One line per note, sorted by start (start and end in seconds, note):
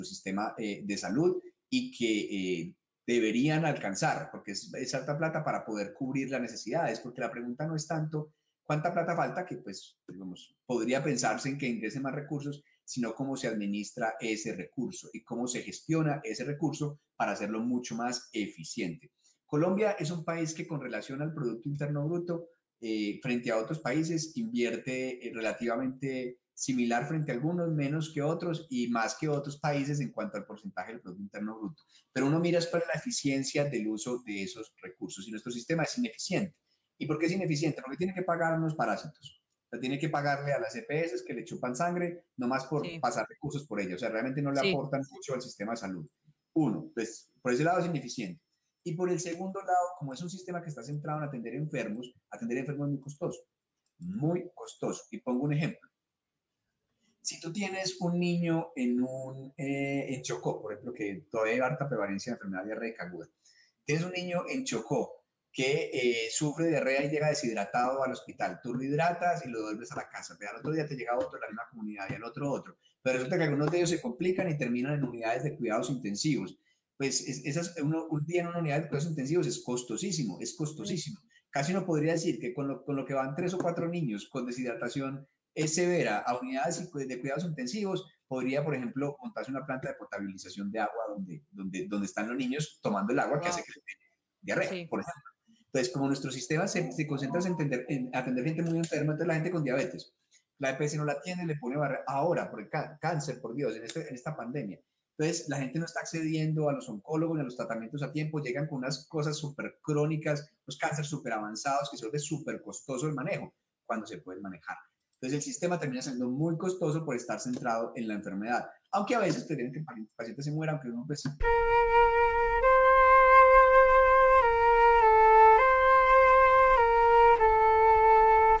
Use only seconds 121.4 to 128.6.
121.42 122.62 A#4
122.62 124.42 C5
124.42 125.01 A#4
125.01 125.58 A4
125.58 126.77 C5
126.77 127.37 A#4
127.38 128.58 A4